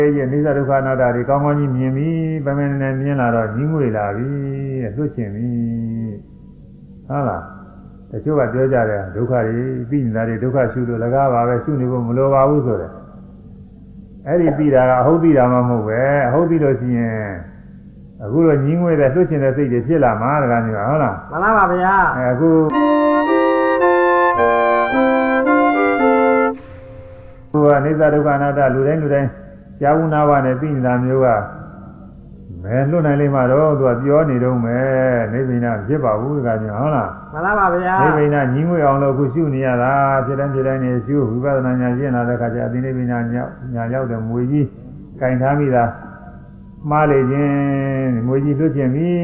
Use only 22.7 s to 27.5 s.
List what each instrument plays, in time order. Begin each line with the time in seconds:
22.70 tuba D4, trombone F4, horn D5, trumpet A#5
23.25 tuba E4, trombone G4, horn C5
23.79 tuba F4, trombone F4, trumpet A5
24.35 tuba A#3, horn D5, trumpet G5
24.90 tuba C4, trombone E4, horn C5
25.43 tuba D4, trombone F4, trumpet F5
25.72 trombone G4, horn B4
25.97 tuba C4, trombone A4, horn C5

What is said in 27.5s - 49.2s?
အနိစ္စဒုက္ခအနတ္တလူတိုင်းလူတိုင်းကြာဝနာပါနဲ့သိနေတာမျိုးကမဲလွတ်နိုင်လိမ့်မှာတော့သူကပြောနေတော့မယ်နိဗ္ဗာန်ဖြစ်ပါဘူးတကားနေဟုတ်လားမှန်လားပါဗျာနိဗ္ဗာန်ညီးငွေအောင်လို့အခုရှုနေရတာဖြစ်တိုင်းဖြစ်တိုင်းနေရှုဝိပဿနာဉာဏ်ရှင်းလာတဲ့ခါကျအသိနိဗ္ဗာန်ညာညာရောက်တဲ့မွေကြီးကင်ထားမိတာမှားလေခြင်းမွေကြီးလွတ်ခြင်းပြီ